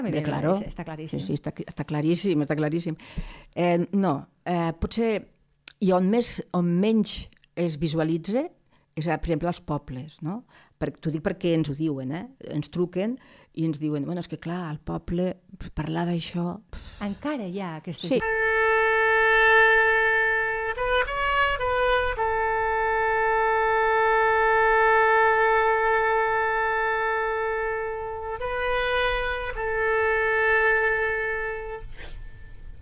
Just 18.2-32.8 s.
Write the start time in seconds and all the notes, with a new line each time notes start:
18.20 A4
20.76 B4
21.06 C#5
21.59 B4
22.16 A4
28.39 B4
29.55 A4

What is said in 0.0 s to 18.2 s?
Bé, claro. Està claríssim. Sí, sí, està, està claríssim, està claríssim. Eh, no, eh, potser i on, més, on menys es visualitza és, per exemple, als pobles, no? Per, T'ho dic perquè ens ho diuen, eh? Ens truquen i ens diuen, bueno, és que clar, al poble, parlar d'això... Encara hi ha aquestes Sí.